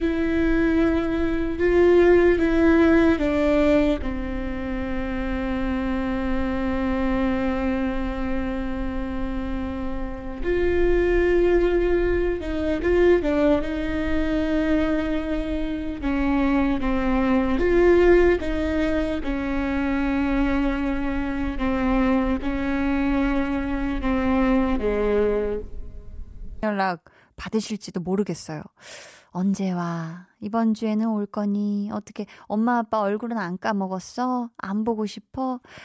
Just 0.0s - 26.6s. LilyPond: \new Staff \with { instrumentName = "viola" } { \time 4/4 \tempo 4 = 75 e'2 f'4 e'4 | d'4 c'2.~ | c'1~ | c'4 f'2~ f'8 dis'8 |
f'8 d'8 dis'2. | cis'4 c'4 f'4 dis'4 | cis'2. c'4 | cis'2 c'4 gis4 | }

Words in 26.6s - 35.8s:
연락 받으실지도 모르겠어요. 언제 와? 이번 주에는 올 거니? 어떻게 엄마 아빠 얼굴은 안 까먹었어? 안 보고 싶어?